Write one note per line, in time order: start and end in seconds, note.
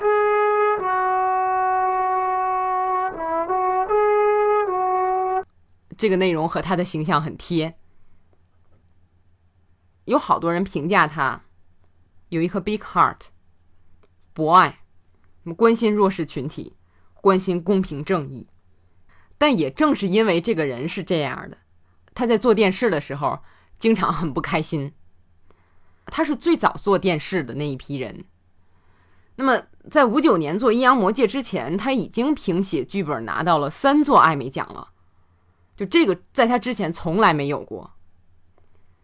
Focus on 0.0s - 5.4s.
0.00 0.78 G#4
0.78 3.12 F#4
3.13 3.48 E4
3.48 3.87 F#4
3.89 4.66 G#4
4.66 5.43 F#4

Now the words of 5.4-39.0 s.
这个内容和他的形象很贴。有好多人评价他 有一颗 big heart，博爱，关心弱势群体，关心公平正义。但也正是因为这个人是这样的，他在做电视的时候经常很不开心。他是最早做电视的那一批人。那么，在五九年做《阴阳魔界》之前，他已经凭写剧本拿到了三座艾美奖了。就这个，在他之前从来没有过。